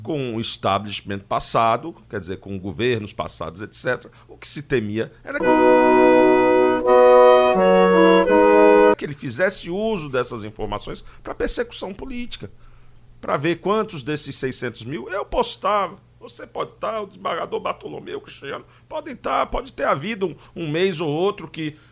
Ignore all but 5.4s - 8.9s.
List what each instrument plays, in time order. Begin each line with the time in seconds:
5.40 bassoon B2, saxophone D#4, horn F#4, clarinet B4
6.81 bassoon B3, saxophone F#4, horn B4, clarinet D#5
7.54 bassoon F#3, horn A#4, clarinet C#5
7.91 saxophone E4
8.24 bassoon G#3, saxophone D#4, horn G#4, clarinet B4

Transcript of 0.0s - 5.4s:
com o establishment passado, quer dizer, com governos passados, etc., o que se temia era